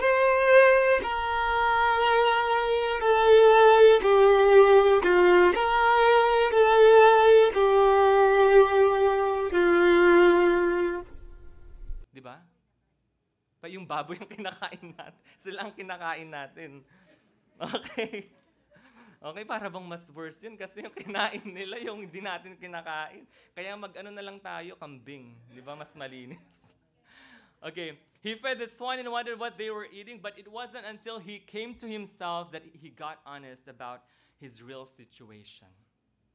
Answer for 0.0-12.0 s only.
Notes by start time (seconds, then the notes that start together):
0.00 C5
1.02 A#4
3.00 A4
4.02 G4
5.02 F4
5.54 A#4
6.51 A4
7.54 G4
9.51 F4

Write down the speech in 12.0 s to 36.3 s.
Di ba? Pa yung baboy ang kinakain natin. Sila ang kinakain natin. Okay. Okay, para bang mas worse yun kasi yung kinain nila yung hindi natin kinakain. Kaya mag-ano na lang tayo, kambing. Di ba? Mas malinis. Okay, he fed the swine and wondered what they were eating, but it wasn't until he came to himself that he got honest about his real situation.